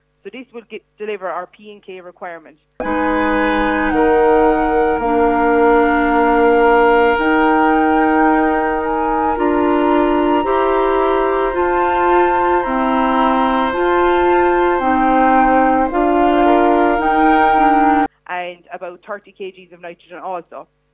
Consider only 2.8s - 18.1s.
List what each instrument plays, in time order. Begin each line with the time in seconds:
2.80 bassoon G#3, clarinet D#4, oboe B4, flute G#5
3.89 bassoon D#3, oboe A#4, flute F#5
4.98 bassoon A#3, clarinet D4, flute F5
7.18 clarinet D#4, bassoon D#4, flute G5
8.83 flute G#5
9.36 bassoon D4, clarinet F4, flute A#5
10.43 bassoon E4, clarinet G4, oboe C5
11.52 clarinet F4, bassoon F4, flute A5
12.62 clarinet C4, bassoon E4, flute A#5
13.72 clarinet F4, bassoon F4, flute A5
14.79 bassoon C4, clarinet D#4, flute G5
15.90 bassoon D4, clarinet F4, flute F5
16.45 oboe A#4
16.97 clarinet D#4, bassoon D#4, flute G5
17.56 clarinet D4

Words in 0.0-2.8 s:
So this will get, deliver our P and K requirement